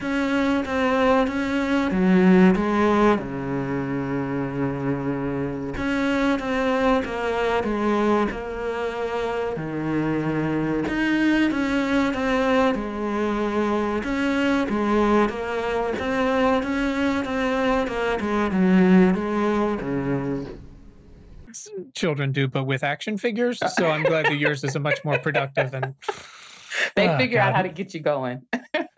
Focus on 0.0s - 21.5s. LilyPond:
\new Staff \with { instrumentName = "cello" } { \time 4/4 \tempo 4 = 94 cis'4 c'4 cis'4 fis4 | gis4 cis2.~ | cis4 cis'4 c'4 ais4 | gis4 ais2 dis4~ |
dis4 dis'4 cis'4 c'4 | gis2 cis'4 gis4 | ais4 c'4 cis'4 c'4 | ais8 gis8 fis4 gis4 cis4 | }